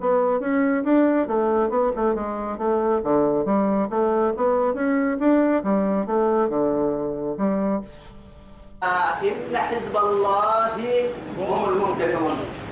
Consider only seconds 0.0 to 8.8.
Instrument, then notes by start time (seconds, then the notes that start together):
bassoon
0.00 B3
0.40 C#4
0.84 D4
1.27 A3
1.69 B3
1.95 A3
2.14 G#3
2.58 A3
3.03 D3
3.44 G3
3.89 A3
4.36 B3
4.74 C#4
5.19 D4
5.63 G3
6.06 A3
6.49 D3
7.37 G3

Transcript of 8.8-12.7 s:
إن حزب الله هم المهتدون.